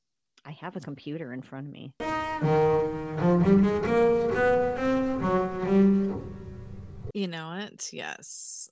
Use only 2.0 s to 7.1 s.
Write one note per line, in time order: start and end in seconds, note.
2.00 2.42 D#4
2.42 3.19 D#3
3.20 3.42 F3
3.43 3.62 G3
3.62 3.84 G#3
3.86 4.30 A#3
4.34 4.76 B3
4.76 5.20 C4
5.21 5.65 F#3
5.66 6.10 G3